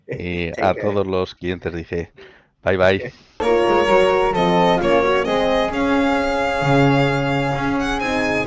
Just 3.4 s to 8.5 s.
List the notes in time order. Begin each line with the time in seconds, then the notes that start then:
3.40 A#3 F4 A#4 C#5
3.68 G#3
3.87 F#3 F#4
4.33 F3 C4 A4 D#5
4.77 A#3 C#4 F4 C#5
5.02 C#4 F#4
5.24 G#3 C4 G#4 D#5
5.69 C#4 F5
6.61 C#3
7.54 C#4
7.79 F#5
7.99 C4 D#4 G#5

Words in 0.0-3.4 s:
y a todos los clientes dije, bye bye.